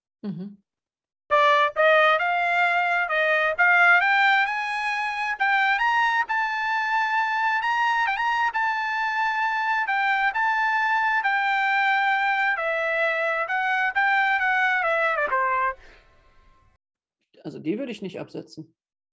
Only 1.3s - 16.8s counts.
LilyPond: \new Staff \with { instrumentName = "trumpet" } { \time 4/4 \tempo 4 = 133 d''4 dis''4 f''2 | dis''4 f''4 g''4 gis''4~ | gis''4 g''4 ais''4 a''4~ | a''2 ais''4 g''16 ais''8. |
a''2. g''4 | a''2 g''2~ | g''4 e''2 fis''4 | g''4 fis''4 e''8. d''16 c''4 | }